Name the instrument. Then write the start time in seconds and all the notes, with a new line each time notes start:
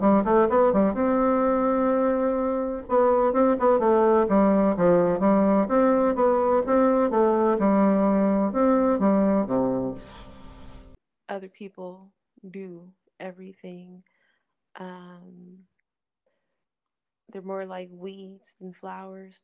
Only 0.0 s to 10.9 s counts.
bassoon
0.00 G3
0.24 A3
0.49 B3
0.72 G3
0.94 C4
2.88 B3
3.32 C4
3.59 B3
3.79 A3
4.28 G3
4.77 F3
5.19 G3
5.68 C4
6.15 B3
6.66 C4
7.10 A3
7.59 G3
8.52 C4
8.99 G3
9.46 C3